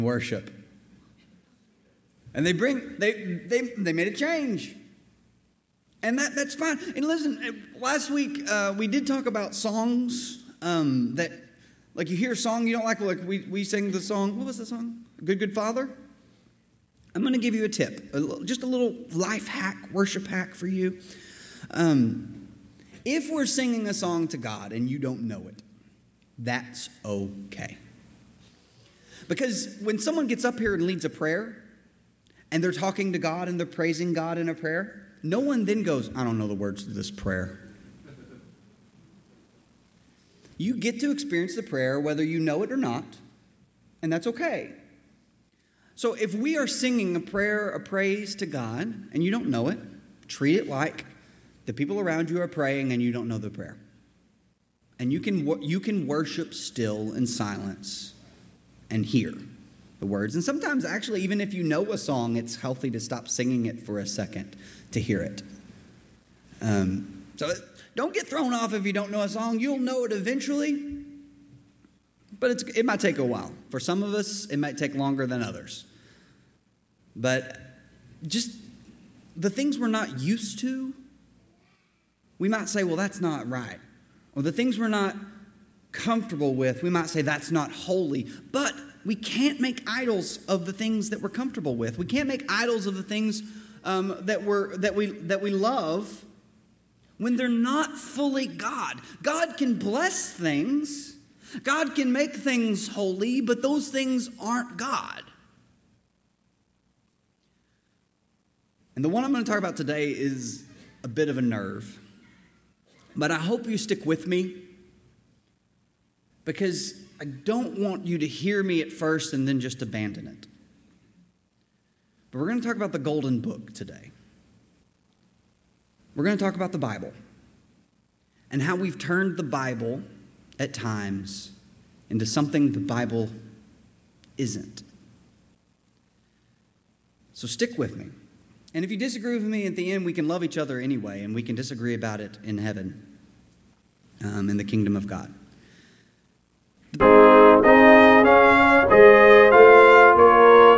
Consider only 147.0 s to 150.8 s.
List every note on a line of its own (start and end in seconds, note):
147.00 147.62 G#3
147.00 147.63 C4
147.00 147.62 D#4
147.00 147.60 G#4
147.62 148.24 C4
147.62 148.23 D#4
147.62 148.57 G#4
147.62 148.24 D#5
148.23 148.86 C#4
148.23 148.87 C#4
148.23 148.87 F5
148.59 148.90 C#5
148.89 149.53 G#3
148.89 149.51 G#4
148.89 150.16 C5
148.89 149.51 D#5
149.51 150.15 A3
149.51 150.77 F4
149.51 150.14 F5
150.15 150.78 A#3
150.15 150.78 A#4
150.15 150.78 C#5